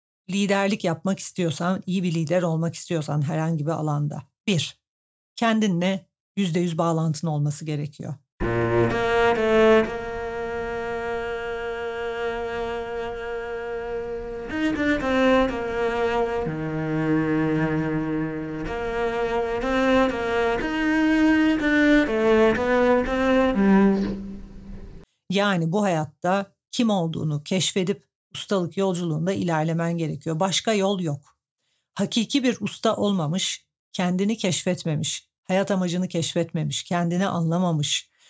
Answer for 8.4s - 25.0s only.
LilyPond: \new Staff \with { instrumentName = "cello" } { \time 4/4 \tempo 4 = 123 ais,4 ais4 a4 ais4~ | ais1~ | ais1~ | ais8 dis'8 d'8 c'4 ais4.~ |
ais8 dis2.~ dis8~ | dis4 ais2 c'4 | ais4 dis'2 d'4 | a4 b4 c'4 g4 | }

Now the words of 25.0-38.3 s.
Yani bu hayatta kim olduğunu keşfedip ustalık yolculuğunda ilerlemen gerekiyor. Başka yol yok. Hakiki bir usta olmamış, kendini keşfetmemiş, hayat amacını keşfetmemiş, kendini anlamamış,